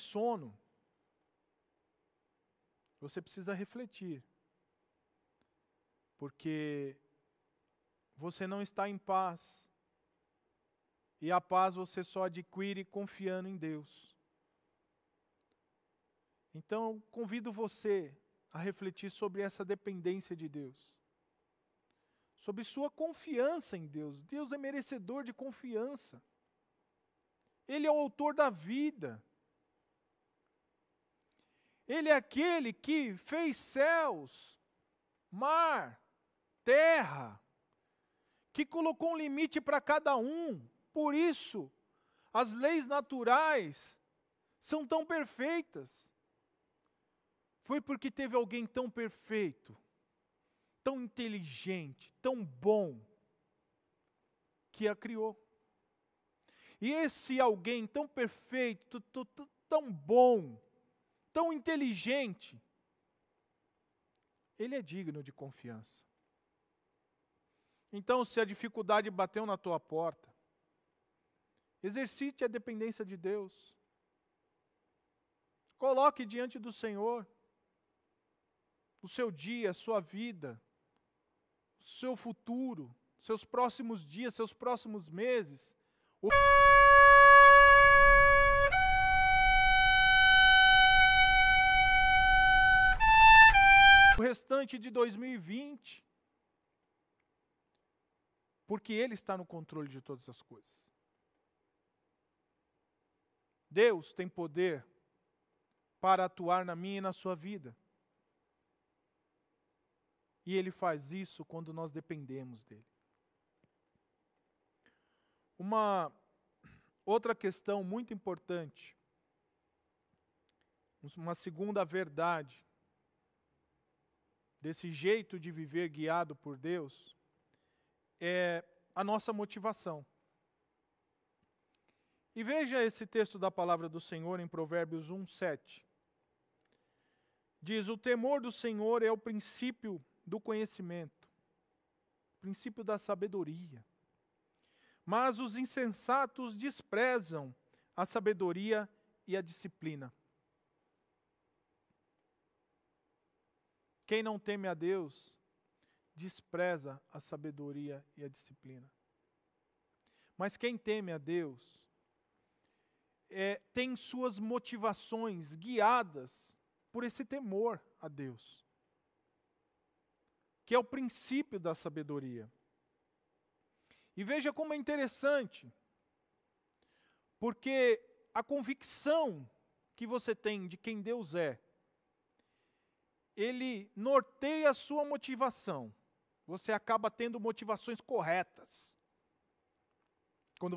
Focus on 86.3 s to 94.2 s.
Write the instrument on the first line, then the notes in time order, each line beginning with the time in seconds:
oboe
86.30 C#5
88.71 F#5
92.99 A5
93.53 G5